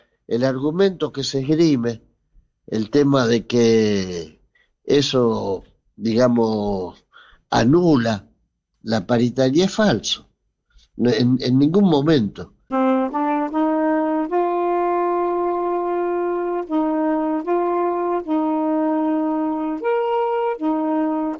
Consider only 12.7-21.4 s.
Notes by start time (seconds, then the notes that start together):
12.70 C4
13.10 D4
13.50 D#4
14.27 F4
16.66 D#4
17.42 F4
18.23 D#4
19.81 A#4
20.57 D#4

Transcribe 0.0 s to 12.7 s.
el argumento que se esgrime, el tema de que eso, digamos, anula la paritaria es falso. En, en ningún momento